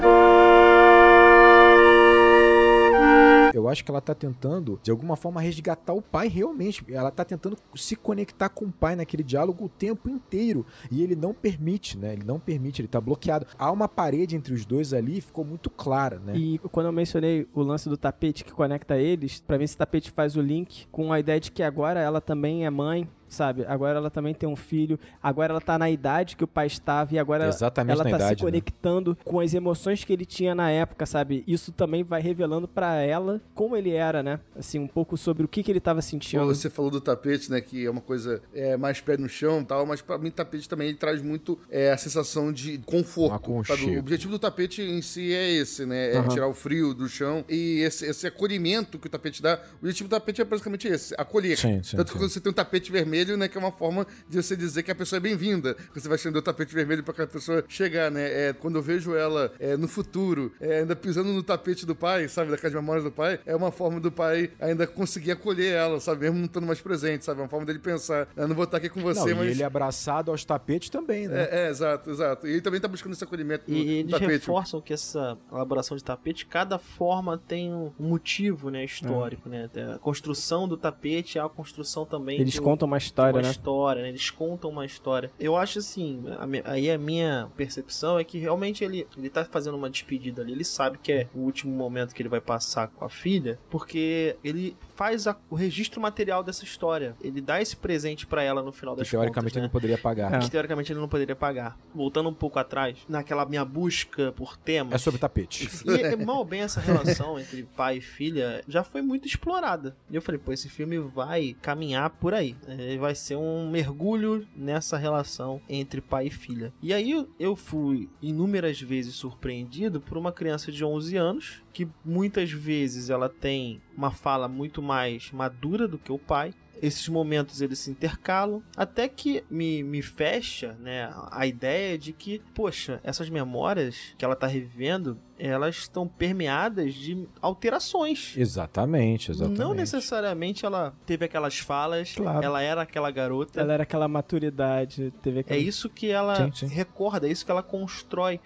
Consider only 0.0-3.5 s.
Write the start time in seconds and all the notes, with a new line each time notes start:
0.00 A#3 F4 D5 F5
1.77 A#5
2.92 D4 A#4 G5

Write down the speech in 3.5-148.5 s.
Eu acho que ela tá tentando, de alguma forma, resgatar o pai realmente. Ela tá tentando se conectar com o pai naquele diálogo o tempo inteiro. E ele não permite, né? Ele não permite, ele tá bloqueado. Há uma parede entre os dois ali ficou muito clara, né? E quando eu mencionei o lance do tapete que conecta eles, para mim esse tapete faz o link com a ideia de que agora ela também é mãe, sabe? Agora ela também tem um filho, agora ela tá na idade que o pai estava e agora Exatamente ela tá idade, se né? conectando né? com as emoções que ele tinha na época, sabe? Isso também vai revelando para ela como ele era, né? Assim, um pouco sobre o que, que ele tava sentindo. Pô, você falou do tapete, né? Que é uma coisa é, mais pé no chão tal, mas para mim tapete também ele traz muito é, a sensação de conforto. O objetivo do tapete em si é esse, né? É uhum. tirar o frio do chão e esse, esse acolhimento que o tapete dá. O objetivo do tapete é basicamente esse, acolher. Sim, sim, Tanto sim. que quando você tem um tapete vermelho vermelho, né? Que é uma forma de você dizer que a pessoa é bem-vinda. Você vai estender o tapete vermelho para que a pessoa chegar, né? É, quando eu vejo ela é, no futuro, é, ainda pisando no tapete do pai, sabe? Da casa de memórias do pai, é uma forma do pai ainda conseguir acolher ela, sabe? Mesmo não estando mais presente, sabe? É uma forma dele pensar. Eu não vou estar aqui com você, não, mas. E ele é abraçado aos tapetes também, né? É, é, exato, exato. E ele também tá buscando esse acolhimento no, e eles tapete. reforçam que essa elaboração de tapete, cada forma tem um motivo, né? Histórico, é. né? A construção do tapete é a construção também. Eles contam uma história, uma né? História história, né? Eles contam uma história. Eu acho assim, a, aí a minha percepção é que realmente ele, ele tá fazendo uma despedida ali. Ele sabe que é o último momento que ele vai passar com a filha, porque ele faz a, o registro material dessa história. Ele dá esse presente para ela no final das que, teoricamente contas, ele né? não poderia pagar. É. Que teoricamente ele não poderia pagar. Voltando um pouco atrás, naquela minha busca por temas. É sobre tapete. E mal bem essa relação entre pai e filha já foi muito explorada. E eu falei, pô, esse filme vai caminhar por aí. Ele vai ser um mergulho nessa relação entre pai e filha. E aí eu fui inúmeras vezes surpreendido por uma criança de 11 anos que muitas vezes ela tem uma fala muito mais madura do que o pai esses momentos eles se intercalam, até que me, me fecha né, a ideia de que, poxa, essas memórias que ela está revivendo, elas estão permeadas de alterações. Exatamente, exatamente. Não necessariamente ela teve aquelas falas, claro. ela era aquela garota. Ela era aquela maturidade, teve aquela... É isso que ela sim, sim. recorda, é isso que ela constrói.